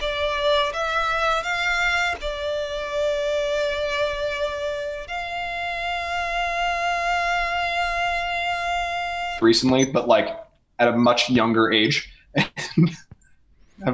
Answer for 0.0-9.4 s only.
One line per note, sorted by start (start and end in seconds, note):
0.00 0.72 D5
0.73 1.43 E5
1.43 2.15 F5
2.20 5.07 D5
5.07 9.41 F5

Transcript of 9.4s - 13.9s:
recently, but like at a much younger age. I've